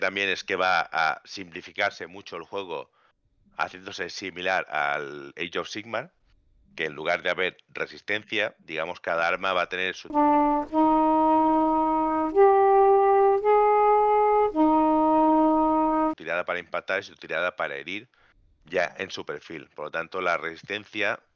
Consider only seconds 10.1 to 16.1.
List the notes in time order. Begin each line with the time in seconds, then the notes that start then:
10.10 D4
10.69 D#4
12.32 G4
13.40 G#4
14.51 D#4